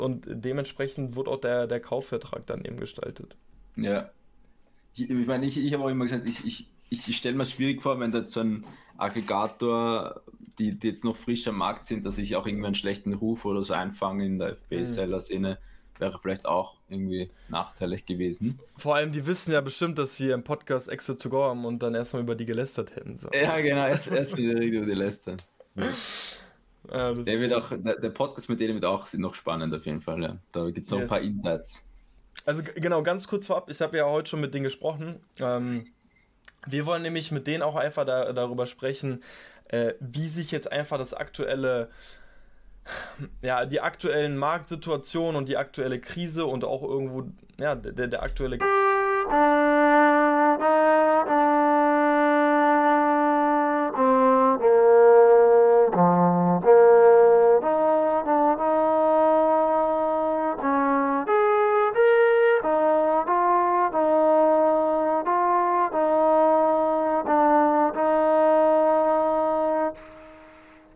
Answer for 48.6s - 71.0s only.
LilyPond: \new Staff \with { instrumentName = "trombone" } { \time 4/4 \tempo 4 = 90 g'4 d'2 dis'4 | d'1 | c'4 ais2 f4 | ais4. dis'4 d'8 dis'4~ |
dis'2 cis'4 gis'4 | ais'4 dis'4 f'4 dis'4~ | dis'4 f'4 dis'2 | d'4 dis'2. | }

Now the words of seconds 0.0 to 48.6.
und dementsprechend wird auch der, der Kaufvertrag dann eben gestaltet. Ja. Ich, ich meine, ich, ich habe auch immer gesagt, ich, ich, ich stelle mir schwierig vor, wenn da so ein Aggregator, die, die, jetzt noch frisch am Markt sind, dass ich auch irgendwie einen schlechten Ruf oder so einfange in der FB-Seller-Szene, wäre vielleicht auch irgendwie nachteilig gewesen. Vor allem, die wissen ja bestimmt, dass wir im Podcast Exit to Go haben und dann erstmal über die gelästert hätten. So. Ja, genau, erst, erst wieder über die lästern. Ja. der, wird auch, der, der, Podcast mit denen wird auch noch spannend auf jeden Fall. Ja. Da gibt es noch yes. ein paar Insights. Also genau, ganz kurz vorab, ich habe ja heute schon mit denen gesprochen. Ähm, wir wollen nämlich mit denen auch einfach da, darüber sprechen, äh, wie sich jetzt einfach das aktuelle, ja, die aktuellen Marktsituationen und die aktuelle Krise und auch irgendwo, ja, der, der aktuelle